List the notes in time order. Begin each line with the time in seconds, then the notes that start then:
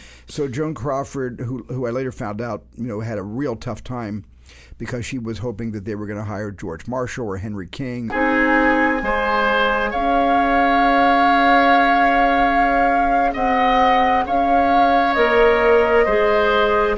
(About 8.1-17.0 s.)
8.10 C4 D#4 G#4 G#5
8.98 G#3 G#4
9.04 C5
9.90 C#4 C#5 F5
13.33 C4 D#5 F#5
14.26 C#4 C#5 F5
15.13 A#3 A#4 D#5
16.05 G#3 G#4 C5